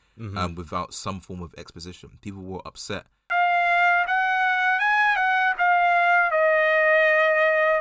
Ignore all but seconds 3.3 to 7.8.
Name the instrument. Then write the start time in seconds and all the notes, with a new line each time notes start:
trumpet
3.30 F5
4.07 F#5
4.79 G#5
5.16 F#5
5.58 F5
6.31 D#5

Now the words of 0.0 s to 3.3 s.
mm-hmm. um, without some form of exposition. People were upset